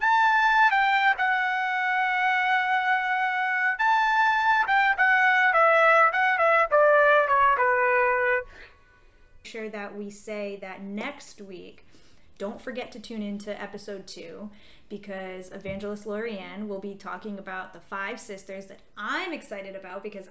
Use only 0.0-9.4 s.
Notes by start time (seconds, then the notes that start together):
0.00 A5
0.70 G5
1.18 F#5
3.78 A5
4.67 G5
4.97 F#5
5.53 E5
6.12 F#5
6.38 E5
6.70 D5
7.27 C#5
7.57 B4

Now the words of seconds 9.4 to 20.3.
sure that we say that next week, don't forget to tune into episode two because Evangelist Lorianne will be talking about the five sisters that I'm excited about because